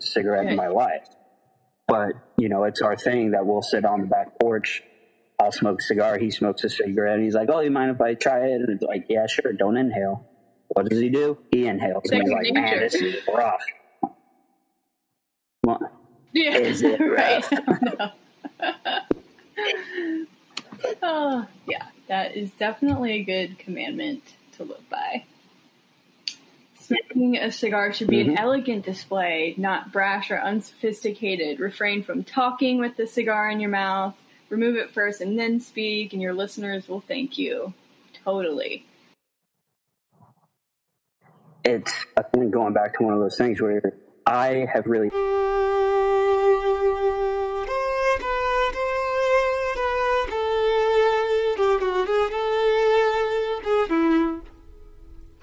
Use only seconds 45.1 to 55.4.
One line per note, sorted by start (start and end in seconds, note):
45.10 47.67 G4
47.67 48.19 C5
48.21 48.72 B4
48.73 49.75 C5
49.75 50.27 B4
50.30 51.56 A4
51.56 51.81 G4
51.81 52.06 F#4
52.06 52.31 G#4
52.31 53.60 A4
53.63 53.89 G#4
53.89 54.41 E4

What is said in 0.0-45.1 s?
a cigarette in my life. But you know, it's our thing that we'll sit on the back porch. I'll smoke a cigar. He smokes a cigarette. And he's like, "Oh, you mind if I try it?" And it's like, "Yeah, sure. Don't inhale." What does he do? He inhales. And he's like, "Man, this is rough." Well, Yeah, Is it right. oh, yeah, that is definitely a good commandment to live by. Smoking a cigar should be an Mhm. elegant display, not brash or unsophisticated. Refrain from talking with the cigar in your mouth. Remove it first and then speak, and your listeners will thank you. Totally. it's I think going back to one of those things where I have really